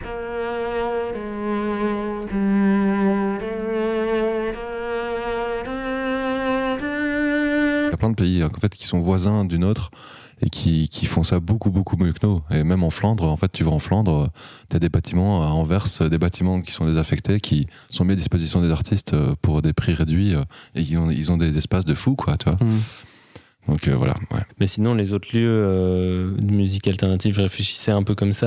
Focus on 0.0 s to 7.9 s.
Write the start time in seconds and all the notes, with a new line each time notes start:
0.03 A#3
1.13 G#3
2.31 G3
3.40 A3
4.53 A#3
5.66 C4
6.79 D4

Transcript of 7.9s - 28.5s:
a plein de pays hein, en fait qui sont voisins du nôtre et qui, qui font ça beaucoup beaucoup mieux que nous. Et même en Flandre en fait tu vas en Flandre tu as des bâtiments à Anvers euh, des bâtiments qui sont désaffectés qui sont mis à disposition des artistes euh, pour des prix réduits euh, et ils ont, ils ont des espaces de fou quoi tu vois. Mm. Donc euh, voilà ouais. Mais sinon, les autres lieux euh, de musique alternative, je réfléchissais un peu comme ça.